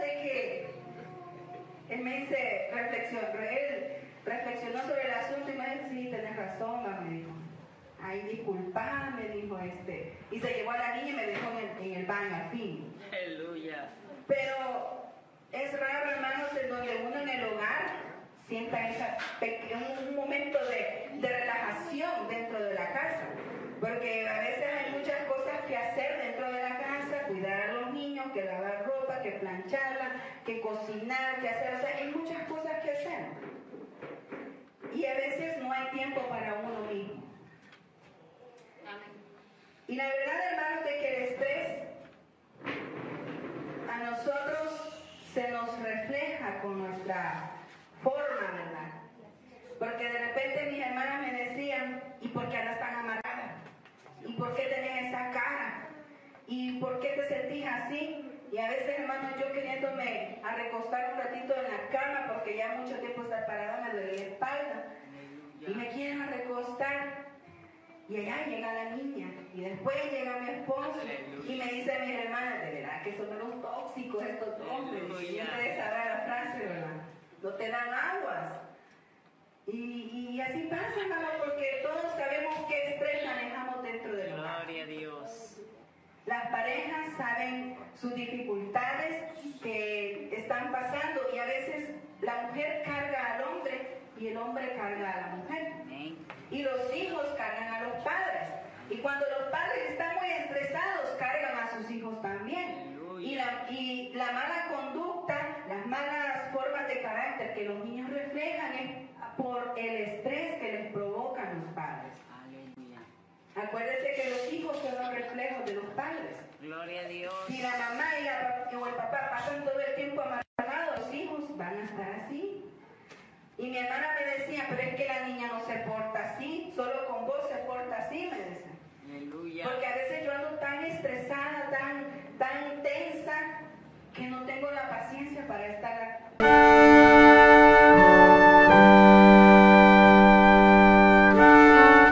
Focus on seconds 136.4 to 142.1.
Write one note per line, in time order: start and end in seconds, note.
136.40 141.72 D4
136.40 137.94 D4
136.40 138.68 A4
136.40 137.93 F#5
137.94 138.70 F#3
137.94 138.69 A5
138.68 141.37 G3
138.68 141.34 B4
138.68 141.35 G5
141.34 142.12 D4
141.34 142.10 A4
141.34 142.12 F#5
141.72 142.10 C#4